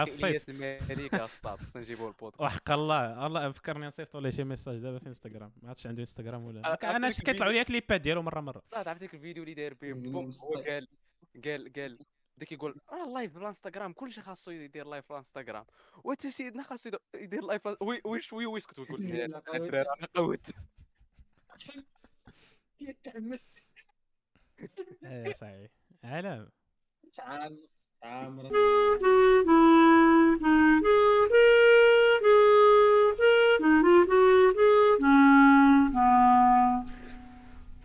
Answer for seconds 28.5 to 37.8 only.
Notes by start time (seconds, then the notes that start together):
28.50 G#4
29.00 F#4
29.44 E4
30.40 D#4
30.81 G#4
31.29 A#4
32.20 G#4
33.18 A#4
33.59 D#4
33.82 F4
34.06 F#4
34.54 G#4
34.98 C#4
35.91 B3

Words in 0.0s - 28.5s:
في الصيف. البودكاست. وحق الله الله فكرني نصيفط ولا شي ميساج دابا في انستغرام ما عرفتش عنده انستغرام ولا. أنا ديك كيطلعوا لي كليبات ديالو مرة مرة. عرفت ديك الفيديو اللي داير بوم هو. قال قال قال داك يقول آه live بالانستغرام كلشي خاصو يدير live بالانستغرام وأنت سيدنا خاصو يدير- live oui oui شوية ويسكت ويقول أنا قوت. كيتحمس إيه صحيح. علام مرة